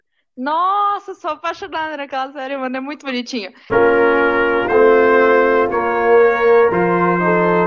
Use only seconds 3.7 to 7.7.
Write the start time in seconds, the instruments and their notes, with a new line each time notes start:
3.70 tuba A#3, trombone C#4, horn F4, trumpet A#4
4.67 tuba A3, trombone C4, trumpet C5
5.69 tuba A#3, trombone A#3, trumpet C#5
6.19 horn A#4
6.70 tuba F3, trombone F4, trumpet C5
7.19 trombone D#4, horn A4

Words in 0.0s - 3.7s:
Nossa, sou apaixonada naquela série, mano, é muito bonitinho.